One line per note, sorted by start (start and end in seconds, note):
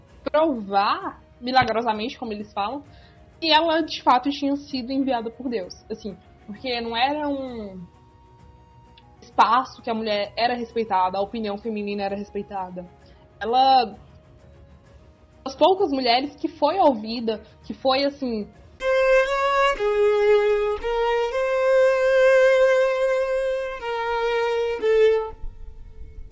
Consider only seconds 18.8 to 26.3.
18.80 19.25 C5
19.25 19.75 C#5
19.77 20.77 G#4
20.81 21.31 A#4
21.31 23.79 C5
23.79 24.79 A#4
24.80 25.30 A4